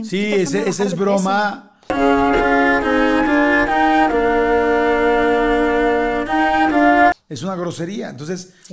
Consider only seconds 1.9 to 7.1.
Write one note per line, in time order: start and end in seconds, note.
1.90 2.36 C#3
1.90 2.33 C#4
1.90 3.24 G#4
1.90 2.80 F5
2.38 2.82 C#4
2.38 2.82 F4
2.81 3.25 C4
2.81 3.25 D#4
2.81 3.67 G#5
3.24 3.68 D4
3.24 3.67 F4
3.24 7.12 A#4
3.67 4.10 D#4
3.67 4.08 G5
4.08 6.26 A#3
4.08 6.27 D4
4.08 6.24 F5
6.26 6.69 D#4
6.26 6.70 D#4
6.26 6.70 G5
6.69 7.12 D4
6.69 7.12 F4
6.69 7.12 F5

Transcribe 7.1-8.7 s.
es una grosería. Entonces,